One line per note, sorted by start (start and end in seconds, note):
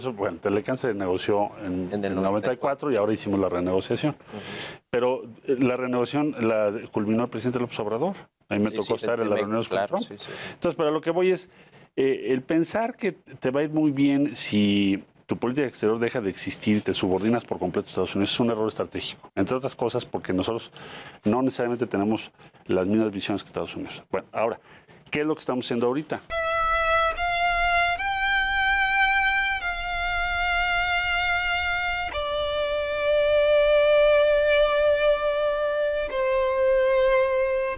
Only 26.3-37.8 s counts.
26.30 27.13 E5
27.16 27.97 F5
27.97 29.60 G5
29.60 32.10 F5
32.13 36.08 D5
36.10 37.77 C5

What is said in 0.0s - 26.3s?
eso, bueno, Telecan se negoció en, el 94, y ahora hicimos la renegociación. Pero eh, la renegociación la culminó el presidente López Obrador. A mí me tocó estar en la reunión claro, Entonces, pero lo que voy es, eh, el pensar que te va a ir muy bien si tu política exterior deja de existir y te subordinas por completo a Estados Unidos es un error estratégico. Entre otras cosas porque nosotros no necesariamente tenemos las mismas visiones que Estados Unidos. Bueno, ahora, ¿qué es lo que estamos haciendo ahorita?